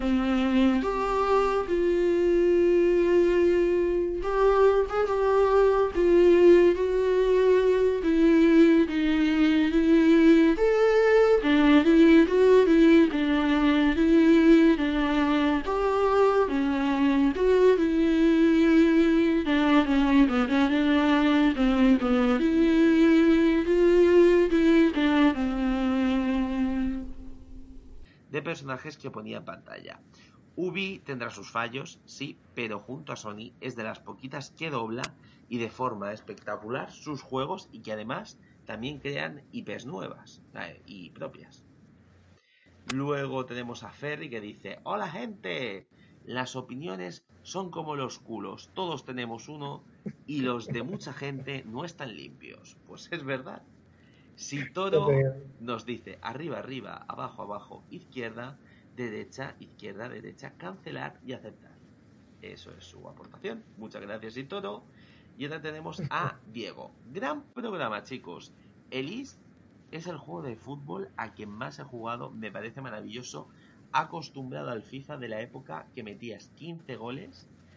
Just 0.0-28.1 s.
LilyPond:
\new Staff \with { instrumentName = "viola" } { \time 4/4 \tempo 4 = 71 c'4 g'4 f'2~ | f'4 g'8. gis'16 g'4 f'4 | fis'4. e'4 dis'4 e'8~ | e'8 a'4 d'8 e'8 fis'8 e'8 d'8~ |
d'8 e'4 d'4 g'4 cis'8~ | cis'8 fis'8 e'2 d'8 cis'8 | b16 cis'16 d'4 c'8 b8 e'4. | f'4 e'8 d'8 c'2 | }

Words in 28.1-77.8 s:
de personajes que ponía en pantalla. Ubi tendrá sus fallos, sí, pero junto a Sony es de las poquitas que dobla y de forma espectacular sus juegos y que además también crean IPs nuevas y propias. Luego tenemos a Ferry que dice, hola gente, las opiniones son como los culos, todos tenemos uno y los de mucha gente no están limpios. Pues es verdad. Si todo nos dice arriba, arriba, abajo, abajo, izquierda, derecha, izquierda, derecha, cancelar y aceptar. Eso es su aportación. Muchas gracias y todo. Y ahora tenemos a Diego. Gran programa, chicos. Elis es el juego de fútbol a quien más he jugado. Me parece maravilloso acostumbrado al FIFA de la época que metías 15 goles,